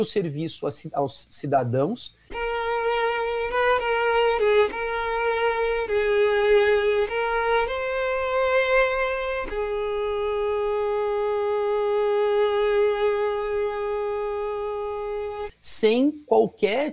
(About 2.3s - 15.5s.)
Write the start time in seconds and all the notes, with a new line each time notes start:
2.32 A#4
3.51 B4
3.79 A#4
4.39 G#4
4.71 A#4
5.87 G#4
7.08 A#4
7.67 C5
9.49 G#4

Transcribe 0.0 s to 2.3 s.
serviço aos cidadãos